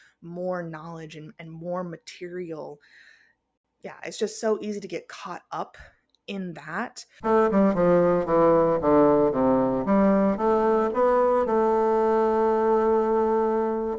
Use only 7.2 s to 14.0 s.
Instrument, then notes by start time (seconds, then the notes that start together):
bassoon
7.23 A3
7.51 G3
7.74 F3
8.25 E3
8.81 D3
9.31 C3
9.85 G3
10.37 A3
10.93 B3
11.46 A3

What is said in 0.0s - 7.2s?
more knowledge and, and more material. Yeah, it's just so easy to get caught up in that